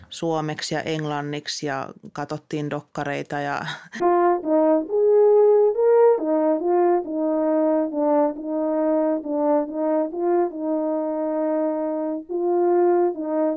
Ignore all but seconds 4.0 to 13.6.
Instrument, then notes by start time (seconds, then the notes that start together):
horn
4.00 F4
4.43 D#4
4.88 G#4
5.74 A#4
6.18 D#4
6.59 F4
7.04 D#4
7.91 D4
8.36 D#4
9.23 D4
9.67 D#4
10.11 F4
10.50 D#4
12.29 F4
13.14 D#4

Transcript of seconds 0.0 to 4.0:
suomeksi ja englanniksi ja katsottiin dokkareita ja